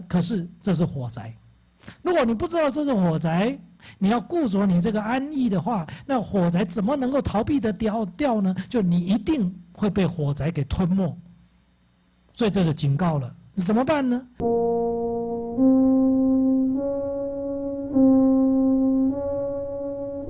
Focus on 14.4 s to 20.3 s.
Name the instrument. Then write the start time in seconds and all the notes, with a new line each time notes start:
tuba
14.40 A#3
15.57 C4
16.74 C#4
17.92 C4
19.09 C#4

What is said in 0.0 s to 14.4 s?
可是这是火灾，如果你不知道这是火灾，你要顾着你这个安逸的话，那火灾怎么能够逃避得掉掉呢？就你一定会被火灾给吞没。所以这是警告了，怎么办呢？